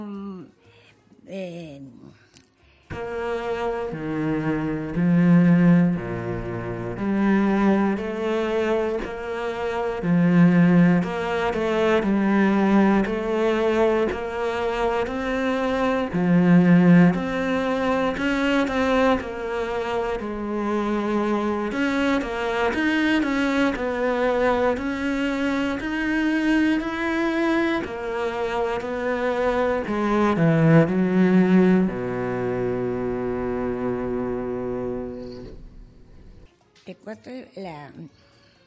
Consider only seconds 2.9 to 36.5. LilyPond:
\new Staff \with { instrumentName = "cello" } { \time 4/4 \tempo 4 = 59 ais4 dis4 f4 ais,4 | g4 a4 ais4 f4 | ais8 a8 g4 a4 ais4 | c'4 f4 c'4 cis'8 c'8 |
ais4 gis4. cis'8 ais8 dis'8 | cis'8 b4 cis'4 dis'4 e'8~ | e'8 ais4 b4 gis8 e8 fis8~ | fis8 b,2.~ b,8 | }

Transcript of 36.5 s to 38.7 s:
la,